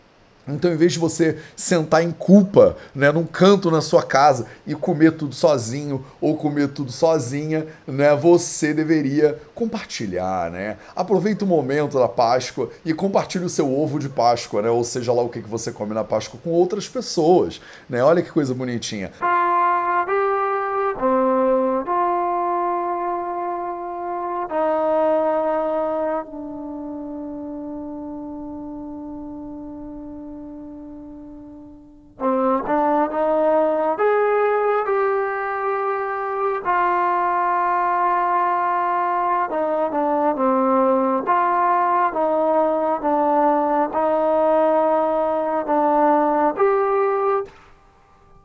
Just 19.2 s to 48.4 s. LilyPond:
\new Staff \with { instrumentName = "trombone" } { \time 4/4 \tempo 4 = 68 f'4 g'4 c'4 f'4~ | f'2 dis'2 | d'1~ | d'2~ d'8. c'8 d'8 dis'16~ |
dis'8. gis'4 g'2 f'16~ | f'2. dis'8 d'8 | c'4 f'4 dis'4 d'4 | dis'2 d'4 g'4 | }